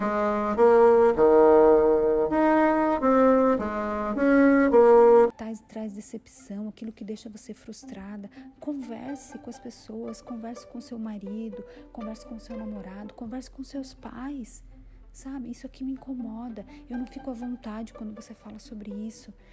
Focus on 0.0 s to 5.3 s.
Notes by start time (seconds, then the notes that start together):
0.00 G#3
0.56 A#3
1.16 D#3
2.29 D#4
3.00 C4
3.58 G#3
4.15 C#4
4.70 A#3